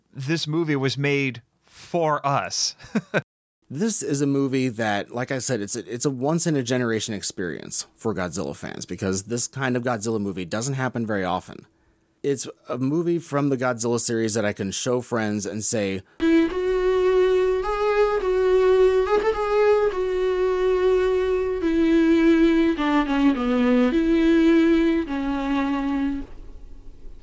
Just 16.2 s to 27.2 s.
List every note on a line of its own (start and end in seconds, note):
16.20 16.49 E4
16.50 17.63 F#4
17.63 18.20 G#4
18.21 19.06 F#4
19.06 19.21 G#4
19.23 19.33 A4
19.33 19.90 G#4
19.91 21.61 F#4
21.61 22.76 E4
22.77 23.06 D4
23.06 23.34 C#4
23.35 23.92 B3
23.92 25.06 E4
25.06 26.21 C#4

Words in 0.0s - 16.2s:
this movie was made for us. This is a movie that, like I said, it's a, it's a once in a generation experience for Godzilla fans because this kind of Godzilla movie doesn't happen very often. It's a movie from the Godzilla series that I can show friends and say,